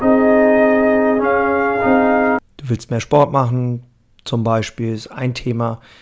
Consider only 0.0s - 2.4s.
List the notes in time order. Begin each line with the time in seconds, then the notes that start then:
0.00 C4 D#4 G#4 D#5
1.17 C#4 F5
1.80 C4 D#4